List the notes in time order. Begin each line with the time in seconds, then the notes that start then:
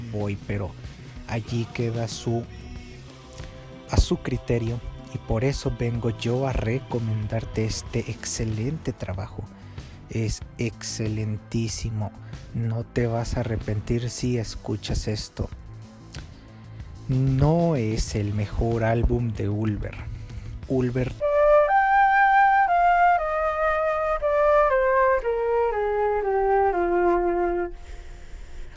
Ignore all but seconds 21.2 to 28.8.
21.20 D5
21.68 G5
22.67 F5
23.18 D#5
24.21 D5
24.69 C5
25.23 A#4
25.71 G#4
26.22 G4
26.72 F4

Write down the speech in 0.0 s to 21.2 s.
Boy, pero allí queda su a su criterio y por eso vengo yo a recomendarte este excelente trabajo. Es excelentísimo. No te vas a arrepentir si escuchas esto. No es el mejor álbum de Ulver. Ulver